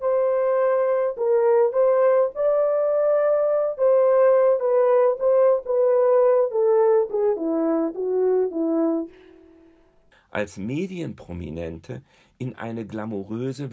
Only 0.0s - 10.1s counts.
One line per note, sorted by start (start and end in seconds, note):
0.00 1.15 C5
1.17 1.72 A#4
1.72 2.30 C5
2.35 3.77 D5
3.77 4.60 C5
4.60 5.17 B4
5.19 5.62 C5
5.65 6.51 B4
6.51 7.08 A4
7.10 7.36 G#4
7.36 7.94 E4
7.94 8.51 F#4
8.51 9.08 E4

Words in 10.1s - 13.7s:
als Medienprominente in eine glamouröse